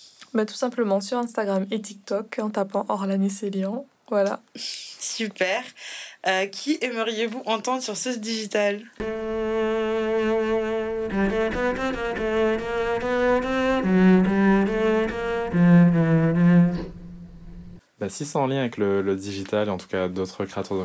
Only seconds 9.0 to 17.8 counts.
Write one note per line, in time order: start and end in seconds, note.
9.00 11.10 A3
11.11 11.30 G3
11.30 11.51 A3
11.54 11.75 B3
11.77 11.94 C4
11.94 12.15 A#3
12.18 12.59 A3
12.59 13.01 A#3
13.01 13.43 B3
13.43 13.83 C4
13.83 14.25 F#3
14.26 14.67 G3
14.67 15.09 A3
15.09 15.51 A#3
15.52 15.92 F3
15.92 16.34 E3
16.34 16.76 F3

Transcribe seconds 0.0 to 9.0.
Bah, Tout simplement sur Instagram et TikTok en tapant Orlane Célian. Voilà. Super. Euh, qui aimeriez-vous entendre sur ce digital?